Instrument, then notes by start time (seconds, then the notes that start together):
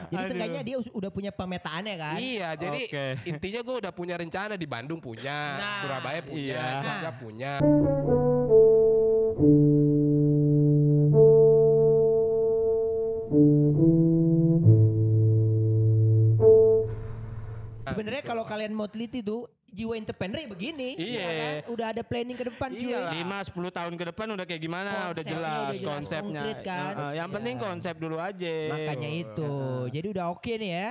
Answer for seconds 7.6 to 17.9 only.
tuba
7.60 D4
7.82 C#4
8.07 B3
8.47 A3
9.39 D3
11.12 A3
13.30 D3
13.77 E3
14.63 A2
16.40 A3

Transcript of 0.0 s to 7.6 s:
Jadi seenggaknya dia udah punya pemetaannya kan? Iya, jadi intinya gue udah punya rencana di Bandung punya, Nah, Surabaya punya, iya. Nah, punya.